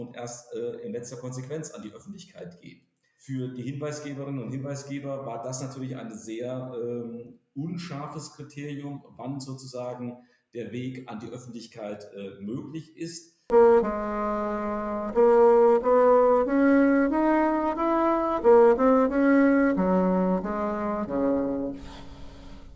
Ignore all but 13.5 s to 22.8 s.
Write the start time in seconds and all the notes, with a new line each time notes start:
13.50 A#3
13.81 G#3
15.14 A#3
15.82 B3
16.45 C#4
17.10 D#4
17.76 E4
18.42 A#3
18.76 C4
19.08 C#4
19.76 F#3
20.42 G#3
21.06 C#3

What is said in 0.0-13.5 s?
und erst äh, in letzter Konsequenz an die Öffentlichkeit gehen. Für die Hinweisgeberinnen und Hinweisgeber war das natürlich ein sehr ähm, unscharfes Kriterium, wann sozusagen der Weg an die Öffentlichkeit äh, möglich ist.